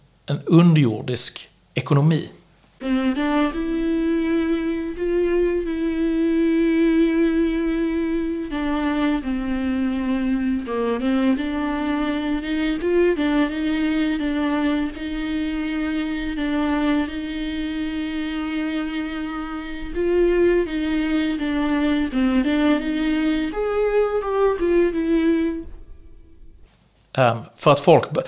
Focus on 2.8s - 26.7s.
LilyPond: \new Staff \with { instrumentName = "viola" } { \time 4/4 \tempo 4 = 84 c'8 d'8 e'2 f'4 | e'1 | d'4 c'2 ais8 c'8 | d'4. dis'8 f'8 d'8 dis'4 |
d'4 dis'2 d'4 | dis'1 | f'4 dis'4 d'4 c'8 d'8 | dis'4 gis'4 g'8 f'8 e'4 | }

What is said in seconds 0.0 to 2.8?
en underjordisk ekonomi.